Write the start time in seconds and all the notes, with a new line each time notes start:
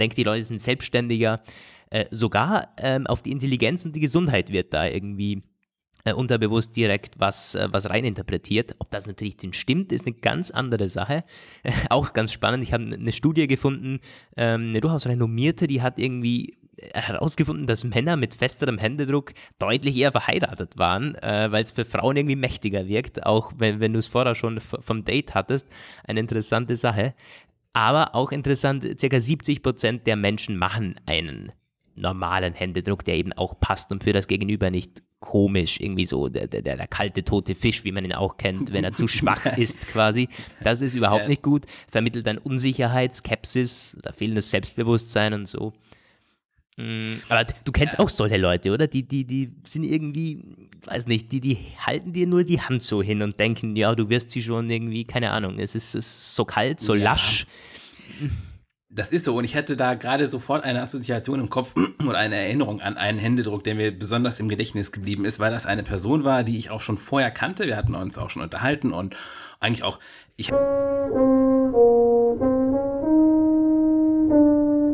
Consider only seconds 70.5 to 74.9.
70.50 C#4
71.13 C4
71.73 A#3
72.40 C4
72.71 C#4
73.02 D#4
74.30 D4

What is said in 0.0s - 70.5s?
denkt, die Leute sind selbstständiger. Äh, sogar ähm, auf die Intelligenz und die Gesundheit wird da irgendwie unterbewusst direkt was, äh, was reininterpretiert. Ob das natürlich denn stimmt, ist eine ganz andere Sache. auch ganz spannend. Ich habe eine Studie gefunden, ähm, eine durchaus renommierte, die hat irgendwie herausgefunden, dass Männer mit festerem Händedruck deutlich eher verheiratet waren, äh, weil es für Frauen irgendwie mächtiger wirkt, auch wenn, wenn du es vorher schon vom Date hattest. Eine interessante Sache. Aber auch interessant, circa 70 Prozent der Menschen machen einen normalen Händedruck, der eben auch passt und für das Gegenüber nicht komisch, irgendwie so der, der, der kalte tote Fisch, wie man ihn auch kennt, wenn er zu schwach ist quasi. Das ist überhaupt nicht gut, vermittelt dann Unsicherheit, Skepsis, da fehlendes Selbstbewusstsein und so. Mm, aber du kennst auch solche Leute, oder? Die, die, die sind irgendwie, weiß nicht, die, die halten dir nur die Hand so hin und denken, ja, du wirst sie schon irgendwie, keine Ahnung, es ist, es ist so kalt, so ja. lasch. Das ist so und ich hatte da gerade sofort eine Assoziation im Kopf oder eine Erinnerung an einen Händedruck, der mir besonders im Gedächtnis geblieben ist, weil das eine Person war, die ich auch schon vorher kannte. Wir hatten uns auch schon unterhalten und eigentlich auch, ich